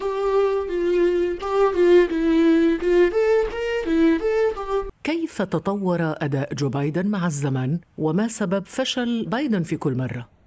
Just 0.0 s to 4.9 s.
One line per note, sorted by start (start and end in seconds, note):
0.00 0.68 G4
0.68 1.38 F4
1.40 1.73 G4
1.73 2.08 F4
2.09 2.79 E4
2.81 3.11 F4
3.11 3.46 A4
3.51 3.85 A#4
3.85 4.20 E4
4.20 4.54 A4
4.55 4.90 G4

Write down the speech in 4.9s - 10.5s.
كيف تطور أداء جو بايدن مع الزمن وما سبب فشل بايدن في كل مرة؟